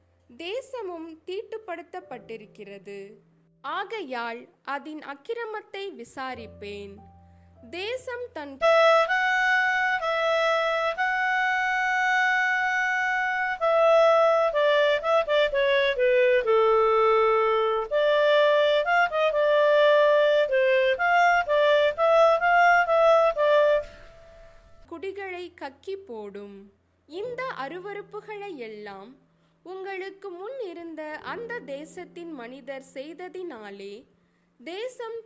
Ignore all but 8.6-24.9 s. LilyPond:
\new Staff \with { instrumentName = "clarinet" } { \time 4/4 \tempo 4 = 126 e''4 fis''2 e''4~ | e''4 fis''2.~ | fis''2~ fis''8 e''4.~ | e''8 d''4 e''8 d''8 cis''4 b'8~ |
b'8 a'2. d''8~ | d''4. f''8 dis''8 d''4.~ | d''4 c''4 f''4 d''4 | e''4 f''4 e''4 d''4 | }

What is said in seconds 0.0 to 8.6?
தேசமும் தீட்டுப்படுத்தப்பட்டிருக்கிறது. ஆகையால் அதன் அக்கிரமத்தை விசாரிப்பேன். தேசம் தன்